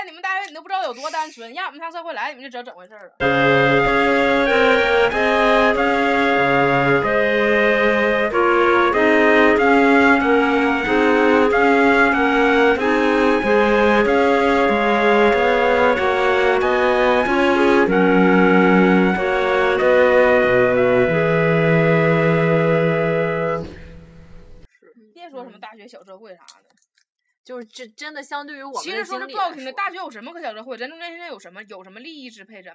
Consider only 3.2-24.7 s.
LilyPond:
<<
  \new Staff \with { instrumentName = "trumpet" } { \time 4/4 \tempo 4 = 94 f''2 g''4 gis''4 | f''2 dis''2 | cis''4 dis''4 f''4 fis''4~ | fis''4 f''4 fis''4 gis''4~ |
gis''4 f''2. | fis''4 gis''2 fis''4~ | fis''2 dis''4. e''8~ | e''1 | }
  \new Staff \with { instrumentName = "clarinet" } { \time 4/4 c''4 cis''2 dis''4 | cis''2 c''2 | ais'4 gis'2 ais'4 | gis'2 ais'4 gis'4 |
c''4 cis''2.~ | cis''4 dis''4 cis''8 gis'8 ais'4~ | ais'4 cis''4 b'2~ | b'1 | }
  \new Staff \with { instrumentName = "clarinet" } { \time 4/4 gis'2 ais'4 gis'4~ | gis'1 | f'4 dis'4 cis'2 | dis'4 cis'2 dis'4 |
gis'1 | fis'2 f'4 cis'4~ | cis'4 fis'2. | gis'1 | }
  \new Staff \with { instrumentName = "cello" } { \time 4/4 cis4 cis'4 c'8 ais8 c'4 | cis'4 cis4 gis2 | ais4 c'4 cis'4 ais4 | c'4 cis'4 ais4 c'4 |
gis4 cis'4 gis4 b4 | ais4 b4 cis'4 fis4~ | fis4 ais4 b4 b,4 | e1 | }
>>